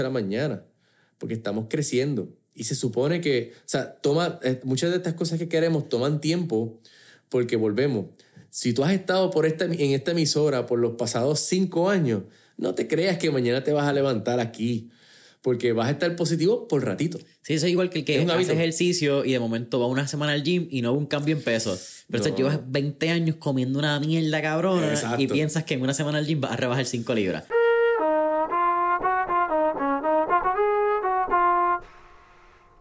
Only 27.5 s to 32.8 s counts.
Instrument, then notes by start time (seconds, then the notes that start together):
trombone
27.50 A#4
27.99 D#4
28.49 F4
29.02 F#4
29.28 F4
29.49 D#4
29.78 C#4
30.02 D#4
30.29 F4
30.43 F#4
30.55 G#4
31.02 F#4
31.30 F4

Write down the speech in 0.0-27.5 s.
a la mañana, porque estamos creciendo. Y se supone que, o sea, toma, eh, muchas de estas cosas que queremos toman tiempo porque volvemos. Si tú has estado por esta, en esta emisora por los pasados cinco años, no te creas que mañana te vas a levantar aquí, porque vas a estar positivo por ratito. Sí, eso es igual que el que Es hace ejercicio y de momento va una semana al gym y no hubo un cambio en peso. Pero No. entonces llevas 20 años comiendo una mierda cabrona Exacto. y piensas que en una semana al gym vas a rebajar 5 libras.